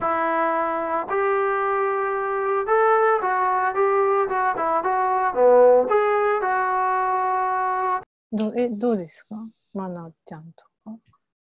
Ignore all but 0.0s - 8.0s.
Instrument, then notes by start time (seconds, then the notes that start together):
trombone
0.00 E4
1.09 G4
2.66 A4
3.21 F#4
3.75 G4
4.29 F#4
4.56 E4
4.83 F#4
5.34 B3
5.89 G#4
6.41 F#4